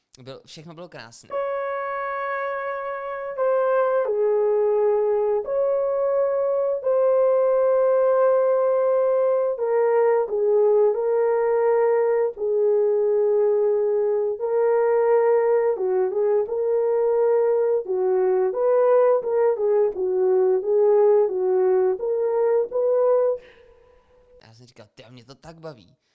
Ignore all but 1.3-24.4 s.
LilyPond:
\new Staff \with { instrumentName = "horn" } { \time 4/4 \tempo 4 = 87 cis''2. c''4 | gis'2 cis''2 | c''1 | ais'4 gis'4 ais'2 |
gis'2. ais'4~ | ais'4 fis'8 gis'8 ais'2 | fis'4 b'4 ais'8 gis'8 fis'4 | gis'4 fis'4 ais'4 b'4 | }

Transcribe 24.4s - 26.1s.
A já jsem říkal, ty, a mě to tak baví.